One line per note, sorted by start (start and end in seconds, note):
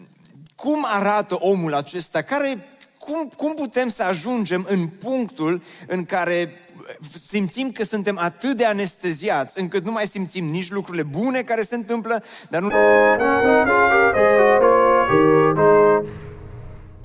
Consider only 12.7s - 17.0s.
12.70 13.16 G#3
12.70 13.19 D#4
12.70 13.19 C5
12.70 13.18 G#5
13.16 13.40 A#3
13.16 13.43 C#4
13.16 13.66 A#4
13.16 13.65 F#5
13.42 13.64 C4
13.42 13.68 D#4
13.64 14.12 C#4
13.64 13.90 F4
13.64 13.89 G#4
13.64 14.13 F5
13.90 14.13 G4
13.90 14.12 A#4
14.12 14.58 G#3
14.12 14.37 G#4
14.12 15.07 C5
14.12 14.61 D#5
14.37 14.61 F#4
14.58 15.06 A#3
14.58 15.08 F4
14.58 15.55 C#5
15.08 15.56 D#3
15.08 15.56 G4
15.08 15.55 A#4
15.55 16.04 G#3
15.55 16.04 D#4
15.55 16.03 G#4
15.55 16.03 C5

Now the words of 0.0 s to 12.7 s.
cum arată omul acesta? Care, cum, cum putem să ajungem în punctul în care simțim că suntem atât de anesteziați încât nu mai simțim nici lucrurile bune care se întâmplă, dar nu